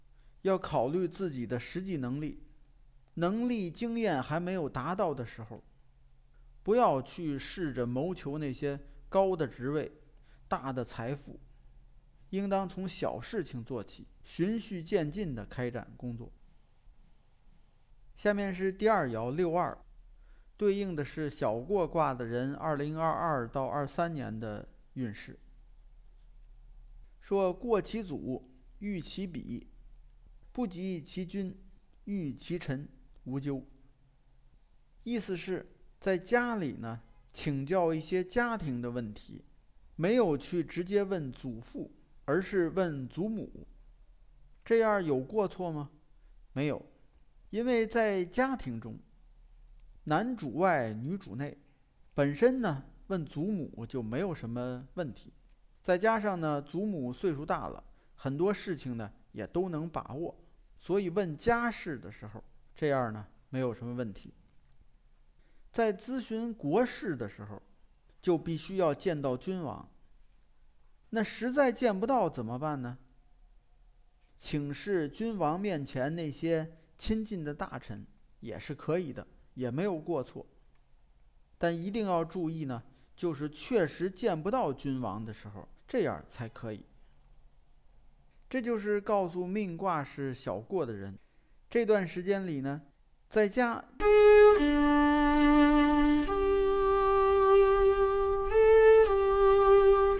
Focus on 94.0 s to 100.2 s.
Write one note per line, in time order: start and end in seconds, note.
94.00 94.56 G#4
94.57 96.26 D4
96.27 98.50 G4
98.50 99.06 A4
99.06 100.18 G4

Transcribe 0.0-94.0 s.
要考虑自己的实际能力。能力、经验还没有达到的时候，不要去试着谋求那些高的职位、大的财富，应当从小事情做起，循序渐进地开展工作。下面是第二爻六二，对应的是小过卦的人二零二二到二三年的运势。说过其祖，遇其彼，不及其君，遇其臣。无咎。意思是在家里呢，请教一些家庭的问题，没有去直接问祖父，而是问祖母，这样有过错吗？没有，因为在家庭中，男主外女主内，本身呢问祖母就没有什么问题，再加上呢祖母岁数大了，很多事情呢也都能把握，所以问家事的时候。这样呢，没有什么问题。在咨询国事的时候，就必须要见到君王。那实在见不到怎么办呢？请示君王面前那些亲近的大臣也是可以的，也没有过错。但一定要注意呢，就是确实见不到君王的时候，这样才可以。这就是告诉命卦是小过的人，这段时间里呢，在家